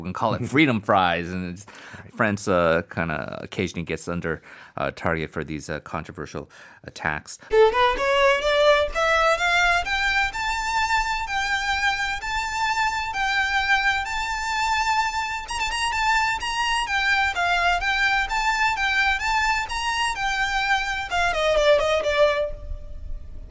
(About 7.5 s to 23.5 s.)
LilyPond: \new Staff \with { instrumentName = "violin" } { \time 4/4 \tempo 4 = 128 a'8 b'8 cis''4 d''4 e''4 | f''4 g''4 a''2 | g''2 a''2 | g''2 a''2~ |
a''4 ais''16 a''16 ais''8 a''4 ais''4 | g''4 f''4 g''4 a''4 | g''4 a''4 ais''4 g''4~ | g''4 f''8 dis''8 d''8 dis''8 d''4 | }